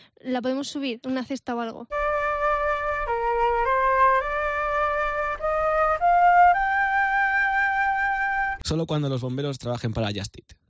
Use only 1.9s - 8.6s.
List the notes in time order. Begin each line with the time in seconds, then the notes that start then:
1.90 D5
3.07 A#4
3.65 C5
4.20 D5
5.40 D#5
6.00 F5
6.53 G5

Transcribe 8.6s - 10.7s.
Solo cuando los bomberos trabajen para Justit.